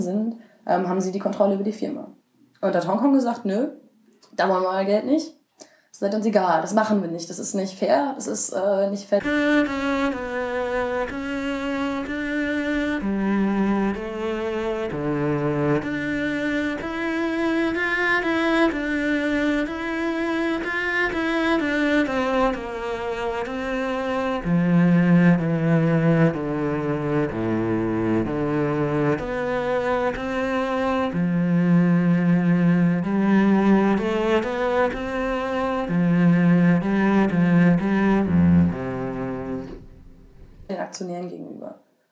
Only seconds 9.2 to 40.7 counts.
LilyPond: \new Staff \with { instrumentName = "cello" } { \time 4/4 \tempo 4 = 63 d'8 cis'8 b4 cis'4 d'4 | g4 a4 d4 d'4 | e'4 f'8 e'8 d'4 e'4 | f'8 e'8 d'8 c'8 ais4 c'4 |
f4 e4 d4 a,4 | d4 b4 c'4 f4~ | f4 g4 a8 b8 c'4 | f4 g8 f8 g8 f,8 c4 | }